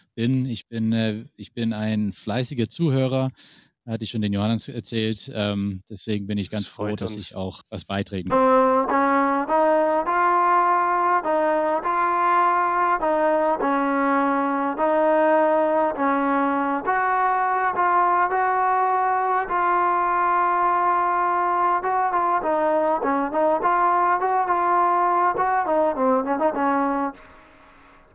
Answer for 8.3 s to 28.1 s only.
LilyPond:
\new Staff \with { instrumentName = "trombone" } { \time 4/4 \tempo 4 = 102 c'4 cis'4 dis'4 f'4~ | f'4 dis'4 f'2 | dis'4 cis'2 dis'4~ | dis'4 cis'4. fis'4. |
f'4 fis'2 f'4~ | f'2. fis'8 f'8 | dis'4 cis'8 dis'8 f'4 fis'8 f'8~ | f'4 fis'8 dis'8 c'8 cis'16 dis'16 cis'4 | }